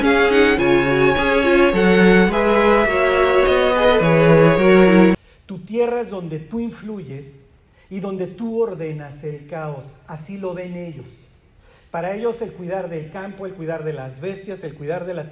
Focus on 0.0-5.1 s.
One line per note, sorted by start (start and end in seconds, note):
0.00 0.29 C#4
0.00 0.58 C#4
0.00 0.58 G#4
0.00 0.31 F5
0.30 0.57 D#4
0.30 0.58 F#5
0.57 1.15 C#3
0.57 0.85 F4
0.57 2.29 C#5
0.57 1.72 G#5
0.86 1.15 F#4
1.17 1.72 C#4
1.17 1.44 G#4
1.44 1.72 F4
1.72 2.28 F#3
1.72 2.29 A4
1.72 2.32 F#5
2.28 2.85 G#3
2.28 2.87 G#4
2.28 2.87 B4
2.28 3.45 E5
2.85 3.42 A#3
2.85 3.72 F#4
2.85 3.74 C#5
3.45 4.00 B3
3.45 4.02 D#5
3.74 3.89 G#4
3.74 4.57 B4
3.90 4.02 A4
4.00 4.57 E3
4.00 4.59 G#4
4.00 5.15 C#5
4.57 5.14 F#3
4.57 4.87 F#4
4.57 5.14 A#4
4.87 5.15 E4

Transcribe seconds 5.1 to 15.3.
Tu tierra es donde tú influyes y donde tú ordenas el caos. Así lo ven ellos. Para ellos el cuidar del campo, el cuidar de las bestias, el cuidar de la